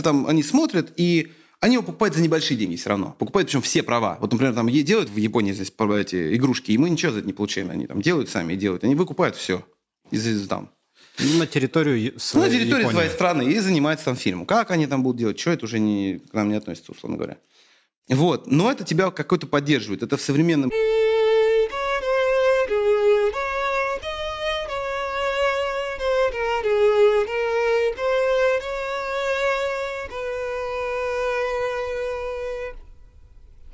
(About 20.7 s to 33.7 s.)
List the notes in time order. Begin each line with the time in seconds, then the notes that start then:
20.70 A4
21.70 C#5
22.01 C5
22.68 G#4
23.33 C#5
24.02 D#5
24.68 C#5
25.98 C5
26.32 A#4
26.63 G#4
27.27 A#4
27.96 C5
28.60 C#5
30.10 B4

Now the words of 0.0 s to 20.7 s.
там, они смотрят, и они его покупают за небольшие деньги все равно. Покупают причем все права. Вот, например, там делают в Японии здесь эти игрушки, и мы ничего за это не получаем. Они там делают сами и делают. Они выкупают все из, из там. На территорию своей На территории Японии. своей страны и занимаются там фильмом. Как они там будут делать, что это уже не, к нам не относится, условно говоря. Вот. Но это тебя какой-то поддерживает. Это в современном